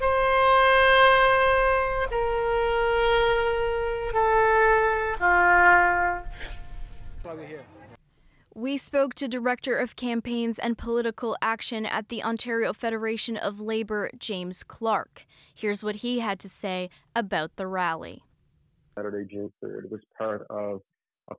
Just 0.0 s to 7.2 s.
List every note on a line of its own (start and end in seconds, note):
0.00 2.07 C5
2.11 4.13 A#4
4.13 5.16 A4
5.20 6.23 F4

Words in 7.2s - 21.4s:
why we're here. We spoke to Director of Campaigns and Political Action at the Ontario Federation of Labour, James Clark. Here's what he had to say about the rally. Saturday, June 3rd was part of a